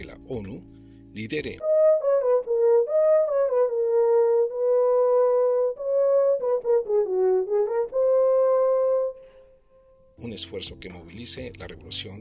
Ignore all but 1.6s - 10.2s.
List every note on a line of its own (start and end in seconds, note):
1.60 2.00 D#5
2.00 2.21 C#5
2.21 2.42 B4
2.46 2.87 A#4
2.87 3.28 D#5
3.28 3.48 C#5
3.48 3.68 B4
3.68 4.50 A#4
4.50 5.76 B4
5.76 6.39 C#5
6.40 6.61 B4
6.64 6.85 A#4
6.85 7.05 G#4
7.05 7.46 F#4
7.46 7.67 G#4
7.67 7.88 A#4
7.92 9.18 C5